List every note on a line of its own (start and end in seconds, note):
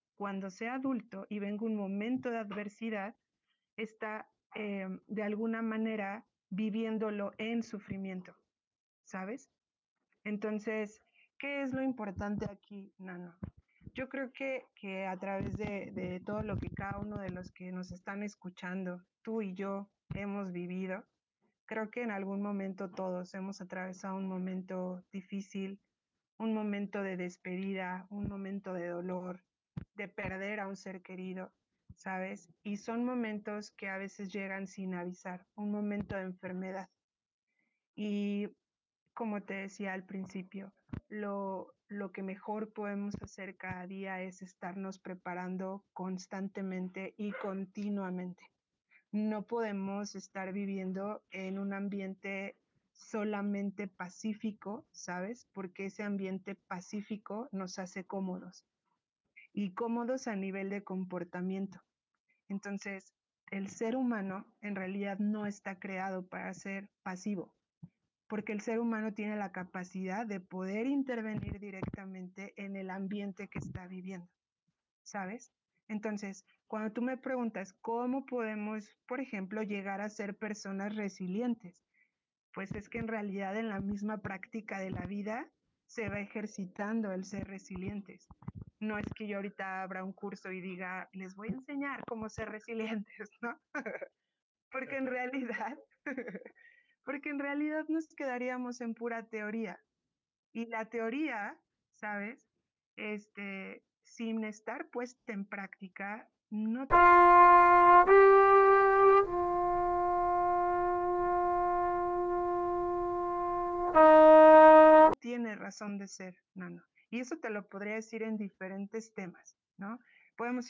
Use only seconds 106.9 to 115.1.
106.91 108.07 F4
108.07 109.24 G4
109.24 113.94 F4
113.94 115.11 D#4